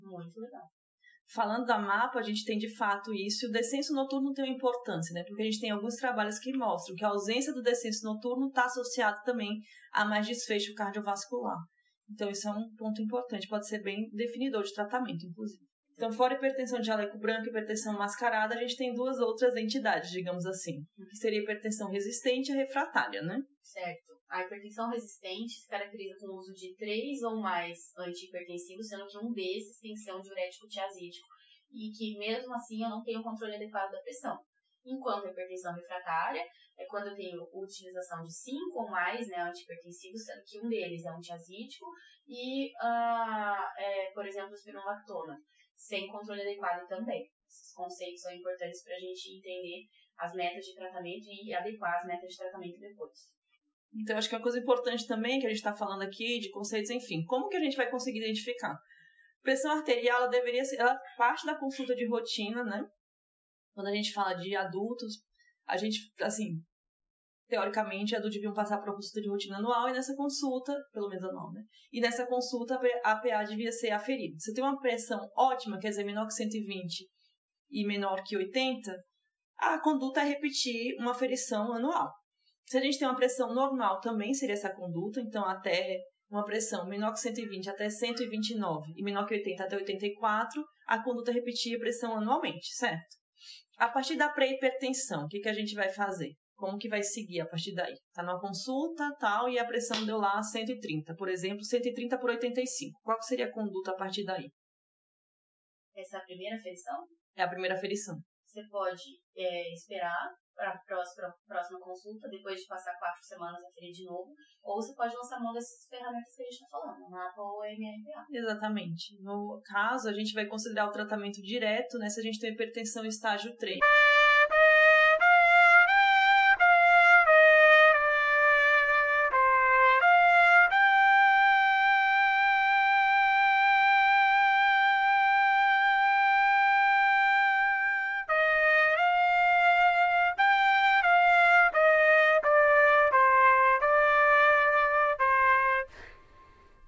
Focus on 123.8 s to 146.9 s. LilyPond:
\new Staff \with { instrumentName = "trumpet" } { \time 4/4 \tempo 4 = 87 d''4 dis''4 f''4 g''4 | f''4 dis''4 d''2 | c''4 f''4 g''2~ | g''1~ |
g''1~ | g''4 dis''4 f''2 | g''4 f''4 dis''4 d''4 | c''4 d''2 c''4 | }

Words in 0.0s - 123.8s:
Muito legal. Falando da mapa, a gente tem de fato isso, e o descenso noturno tem uma importância, né? Porque a gente tem alguns trabalhos que mostram que a ausência do descenso noturno está associado também a mais desfecho cardiovascular. Então, isso é um ponto importante, pode ser bem definidor de tratamento, inclusive. Então, fora hipertensão de jaleco branco e hipertensão mascarada, a gente tem duas outras entidades, digamos assim, que seria hipertensão resistente e refratária, né? Certo. A hipertensão resistente se caracteriza com o uso de três ou mais antihipertensivos, sendo que um desses tem que ser um diurético tiazídico. e que mesmo assim eu não tenho controle adequado da pressão. Enquanto a hipertensão refratária é quando eu tenho utilização de cinco ou mais né, antihipertensivos, sendo que um deles é antiazídico e, uh, é, por exemplo, espironolactona, sem controle adequado também. Esses conceitos são importantes para a gente entender as metas de tratamento e adequar as metas de tratamento depois. Então, acho que uma coisa importante também que a gente está falando aqui de conceitos, enfim, como que a gente vai conseguir identificar? Pressão arterial, ela deveria ser, ela parte da consulta de rotina, né? Quando a gente fala de adultos, a gente, assim, teoricamente, adultos deviam passar por uma consulta de rotina anual e nessa consulta, pelo menos anual, né? E nessa consulta a PA devia ser aferida. Se tem uma pressão ótima, quer dizer, menor que 120 e menor que 80, a conduta é repetir uma aferição anual. Se a gente tem uma pressão normal, também seria essa conduta, então até uma pressão menor que 120 até 129 e menor que 80 até 84, a conduta repetia a pressão anualmente, certo? A partir da pré-hipertensão, o que, que a gente vai fazer? Como que vai seguir a partir daí? Tá numa consulta, tal, e a pressão deu lá 130, por exemplo, 130 por 85. Qual seria a conduta a partir daí? Essa é a primeira aferição? É a primeira aferição. Você pode é, esperar para a próxima, próxima consulta, depois de passar quatro semanas a ferir de novo, ou você pode lançar mão dessas ferramentas que a gente está falando, MAPA ou MRPA. Exatamente. No caso, a gente vai considerar o tratamento direto, né, se a gente tem hipertensão estágio 3.